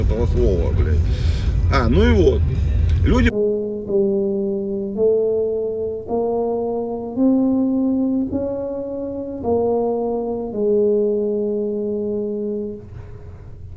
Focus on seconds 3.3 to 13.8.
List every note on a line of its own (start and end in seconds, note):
3.30 3.86 G#3
3.87 4.95 G3
4.95 6.06 A3
6.08 7.15 A#3
7.15 8.26 C4
8.31 9.42 C#4
9.43 10.52 A#3
10.52 12.74 G#3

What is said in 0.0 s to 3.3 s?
этого слова, блядь. А, ну и вот, Люди